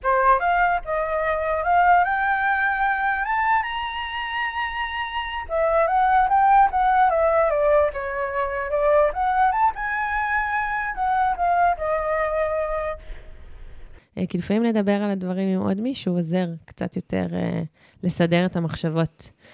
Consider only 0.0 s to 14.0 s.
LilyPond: \new Staff \with { instrumentName = "flute" } { \time 4/4 \tempo 4 = 148 c''4 f''4 dis''2 | f''4 g''2. | a''4 ais''2.~ | ais''4. e''4 fis''4 g''8~ |
g''8 fis''4 e''4 d''4 cis''8~ | cis''4. d''4 fis''4 a''8 | gis''2. fis''4 | f''4 dis''2. | }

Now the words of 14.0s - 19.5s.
Uh, כי לפעמים לדבר על הדברים עם עוד מישהו עוזר קצת יותר uh, לסדר את המחשבות.